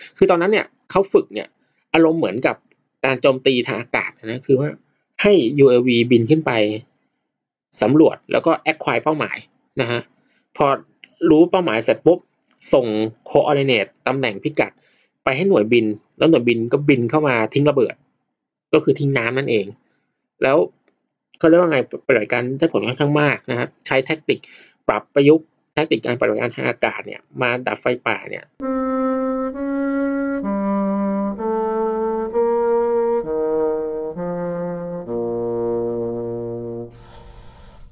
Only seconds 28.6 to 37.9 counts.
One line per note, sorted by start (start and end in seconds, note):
28.60 29.52 C4
29.52 30.42 C#4
30.42 31.34 G3
31.37 32.29 A3
32.32 33.22 A#3
33.22 34.14 D#3
34.14 35.04 F3
35.04 36.89 A#2